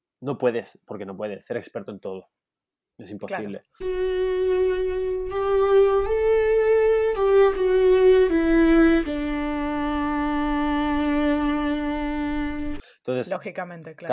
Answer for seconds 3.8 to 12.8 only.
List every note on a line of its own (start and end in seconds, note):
3.80 5.30 F#4
5.30 6.05 G4
6.05 7.15 A4
7.15 7.53 G4
7.55 8.29 F#4
8.29 9.04 E4
9.04 12.79 D4